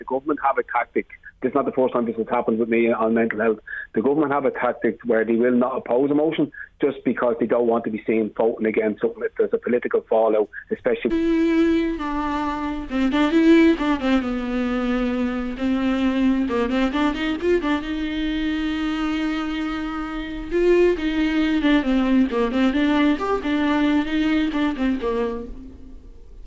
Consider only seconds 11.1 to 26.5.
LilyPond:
\new Staff \with { instrumentName = "viola" } { \time 4/4 \tempo 4 = 134 e'2 d'2 | c'8 d'8 e'4 d'8 c'8 b4~ | b2 c'2 | ais8 c'8 d'8 dis'8 f'8 d'8 dis'4~ |
dis'1~ | dis'4 f'4 dis'4. d'8 | c'4 ais8 c'8 d'4 g'8 d'8~ | d'4 dis'4 d'8 c'8 ais4 | }